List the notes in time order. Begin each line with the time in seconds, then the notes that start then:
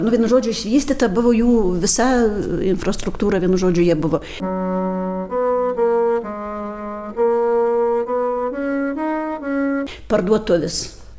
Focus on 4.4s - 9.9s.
4.40 F#3
5.28 B3
5.75 A#3
6.22 G#3
7.15 A#3
8.05 B3
8.50 C#4
8.95 D#4
9.40 C#4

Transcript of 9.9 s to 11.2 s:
parduotuvės.